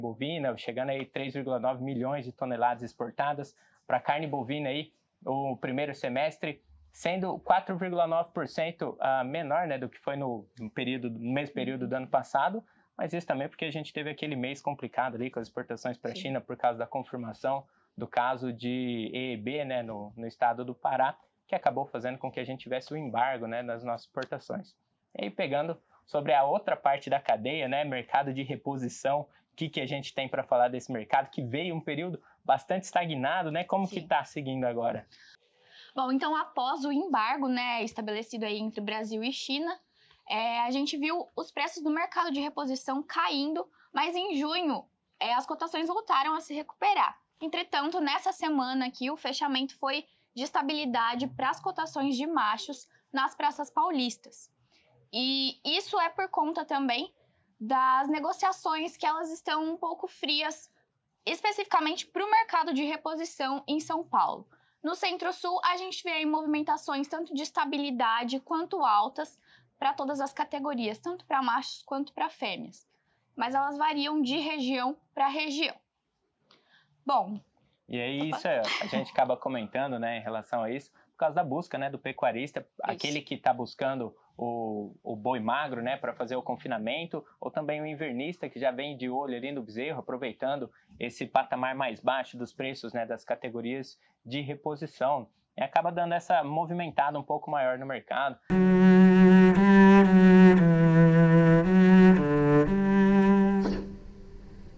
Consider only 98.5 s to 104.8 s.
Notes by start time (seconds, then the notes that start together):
98.50 F#3
99.56 G3
100.05 F#3
100.59 E3
101.64 F#3
102.17 D3
102.66 G3